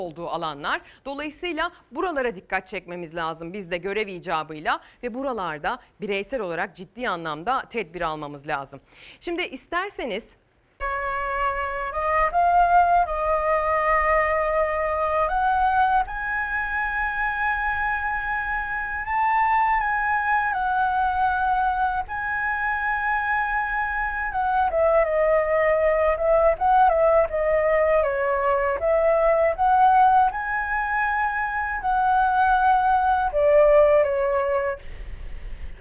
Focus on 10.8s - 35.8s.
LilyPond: \new Staff \with { instrumentName = "flute" } { \time 4/4 \tempo 4 = 80 cis''4. dis''8 f''4 dis''4~ | dis''2 fis''4 gis''4~ | gis''2. a''4 | gis''4 fis''2 gis''4~ |
gis''2 fis''8 e''8 dis''4~ | dis''8 e''8 fis''8 e''8 dis''4 cis''4 | e''4 fis''4 gis''2 | fis''2 d''4 cis''4 | }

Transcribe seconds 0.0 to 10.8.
olduğu alanlar. Dolayısıyla buralara dikkat çekmemiz lazım biz de görev icabıyla ve buralarda bireysel olarak ciddi anlamda tedbir almamız lazım. Şimdi isterseniz